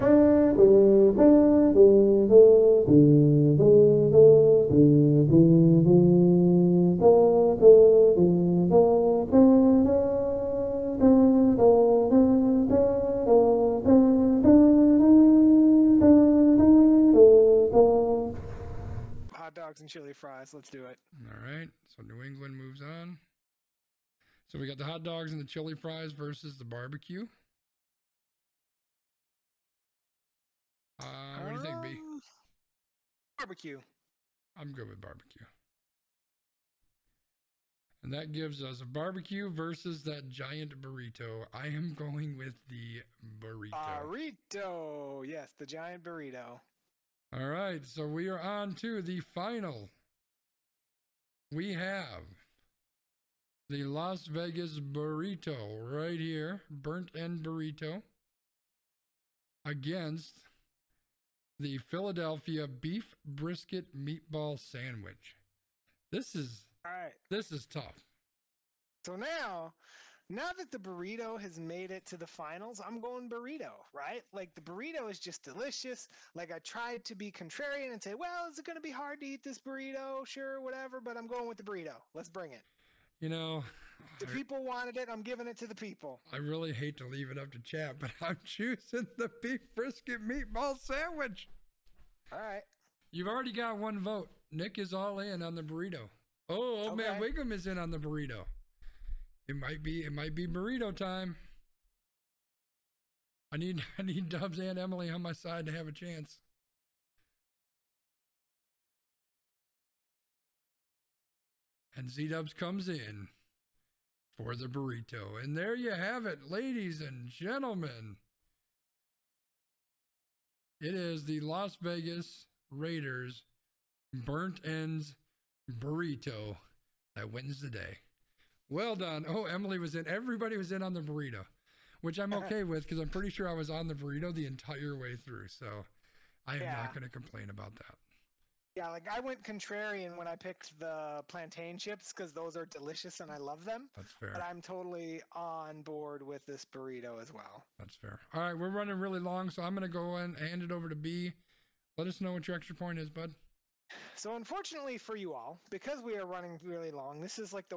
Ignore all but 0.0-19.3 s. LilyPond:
\new Staff \with { instrumentName = "tuba" } { \time 4/4 \tempo 4 = 105 d'4 g4 d'4 g4 | a4 d4~ d16 gis4 a8.~ | a16 d4 e4 f4.~ f16~ | f16 ais4 a4 f4 ais8.~ |
ais16 c'4 cis'2 c'8.~ | c'16 ais4 c'4 cis'4 ais8.~ | ais16 c'4 d'4 dis'4.~ dis'16 | d'4 dis'4 a4 ais4 | }